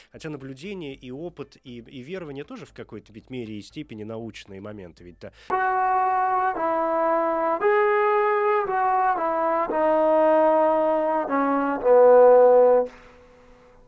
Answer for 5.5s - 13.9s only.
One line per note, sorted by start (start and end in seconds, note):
5.50 6.55 F#4
6.55 7.60 E4
7.60 8.65 G#4
8.66 9.17 F#4
9.17 9.69 E4
9.70 11.28 D#4
11.28 11.80 C#4
11.80 12.85 B3